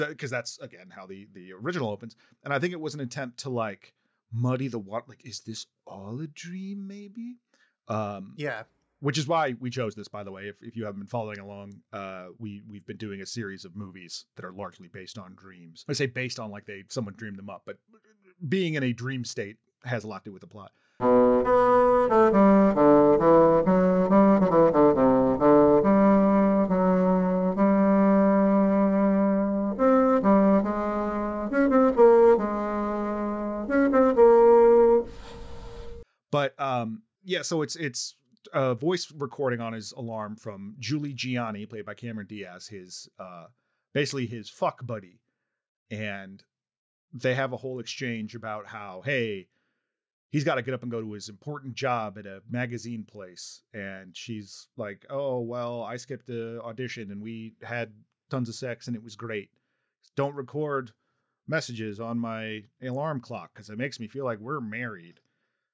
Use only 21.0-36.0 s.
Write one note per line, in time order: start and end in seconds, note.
21.00 21.44 B2
21.44 22.09 B3
22.09 22.31 A3
22.32 22.74 G3
22.74 23.18 D3
23.18 23.62 E3
23.65 24.09 F#3
24.09 24.40 G3
24.40 24.49 F#3
24.49 24.71 E3
24.72 24.94 D3
24.94 25.37 C3
25.38 25.82 D3
25.83 26.68 G3
26.68 27.55 F#3
27.55 29.74 G3
29.77 30.21 C4
30.22 30.63 G3
30.63 31.50 G#3
31.50 31.69 C#4
31.69 31.91 C4
31.95 32.37 A#3
32.37 33.67 G#3
33.67 33.89 C#4
33.92 34.13 C4
34.15 35.03 A#3